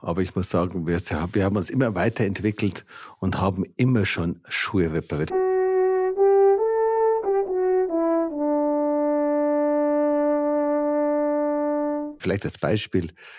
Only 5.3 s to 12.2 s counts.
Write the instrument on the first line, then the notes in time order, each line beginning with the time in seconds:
horn
5.30 F#4
6.16 G4
6.58 A4
7.23 G4
7.46 F#4
7.88 E4
8.30 D4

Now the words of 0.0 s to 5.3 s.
Aber ich muss sagen, wir, wir haben uns immer weiterentwickelt und haben immer schon Schuhe repariert.